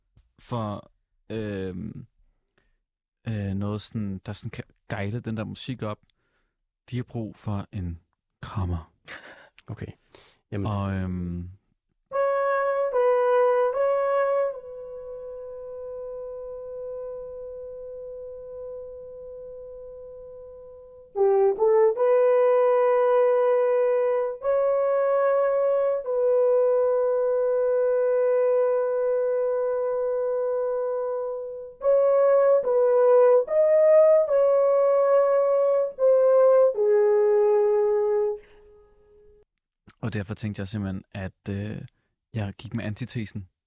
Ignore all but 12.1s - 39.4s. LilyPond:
\new Staff \with { instrumentName = "horn" } { \time 4/4 \tempo 4 = 73 cis''4 b'4 cis''4 b'4~ | b'1~ | b'2. g'8 a'8 | b'2. cis''4~ |
cis''4 b'2.~ | b'1 | cis''4 b'4 dis''4 cis''4~ | cis''4 c''4 gis'2 | }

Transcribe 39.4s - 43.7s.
og derfor tænkte jeg simpelthen, at øh, jeg gik med antitesen